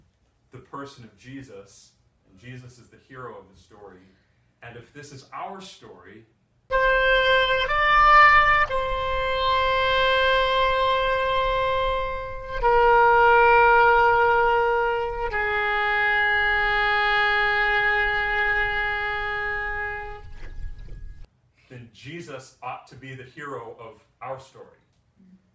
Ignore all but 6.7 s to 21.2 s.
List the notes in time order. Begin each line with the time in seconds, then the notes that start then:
6.70 C5
7.67 D5
8.69 C5
12.62 A#4
15.31 G#4